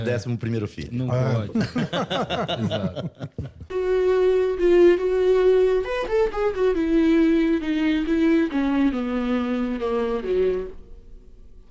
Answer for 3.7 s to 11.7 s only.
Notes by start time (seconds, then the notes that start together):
3.70 F#4
4.58 F4
4.97 F#4
5.84 B4
6.08 A4
6.32 G#4
6.54 F#4
6.74 E4
7.61 D#4
8.06 E4
8.51 C#4
8.92 B3
9.80 A#3
10.23 F#3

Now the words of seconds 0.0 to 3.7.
décimo primeiro filho. Não Ah. pode. Exato.